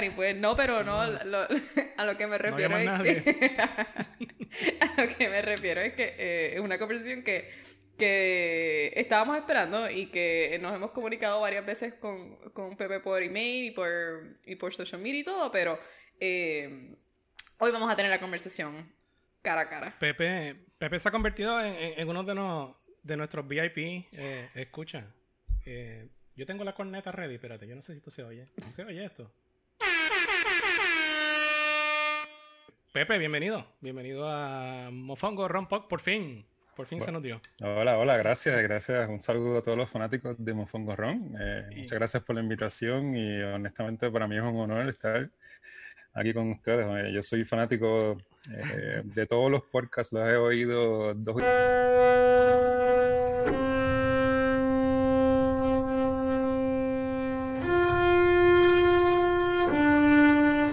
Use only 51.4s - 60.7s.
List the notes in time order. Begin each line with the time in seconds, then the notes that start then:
51.40 B3
53.49 C4
57.62 F4
59.69 D4